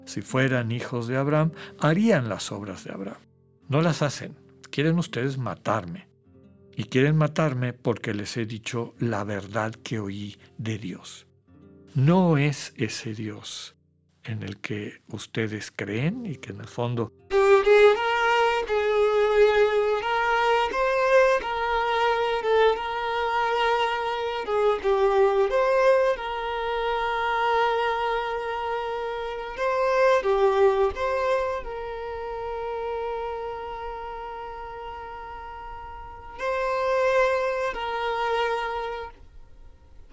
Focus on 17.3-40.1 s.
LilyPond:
\new Staff \with { instrumentName = "violin" } { \time 4/4 \tempo 4 = 88 g'8 gis'8 ais'4 gis'2 | ais'4 c''4 ais'4. a'8 | ais'2~ ais'8 gis'8 g'4 | c''4 ais'2.~ |
ais'2 c''4 g'4 | c''4 ais'2.~ | ais'1 | c''2 ais'2 | }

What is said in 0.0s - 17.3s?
Si fueran hijos de Abraham, harían las obras de Abraham. No las hacen. Quieren ustedes matarme. Y quieren matarme porque les he dicho la verdad que oí de Dios. No es ese Dios en el que ustedes creen y que en el fondo